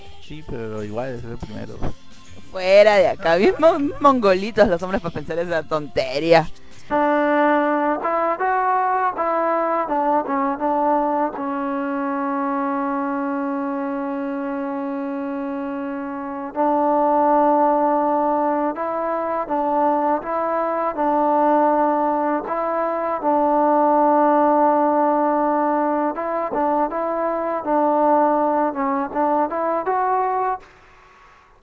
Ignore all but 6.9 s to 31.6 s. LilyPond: \new Staff \with { instrumentName = "trombone" } { \time 4/4 \tempo 4 = 81 d'4. e'8 fis'4 e'4 | d'8 cis'8 d'4 cis'2~ | cis'1~ | cis'4 d'2. |
e'4 d'4 e'4 d'4~ | d'4 e'4 d'2~ | d'2 e'8 d'8 e'4 | d'4. cis'8 d'8 e'8 fis'4 | }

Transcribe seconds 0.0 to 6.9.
Sí, pero igual es el primero. Fuera de acá, bien mon- mongolitos los hombres para pensar esa tontería.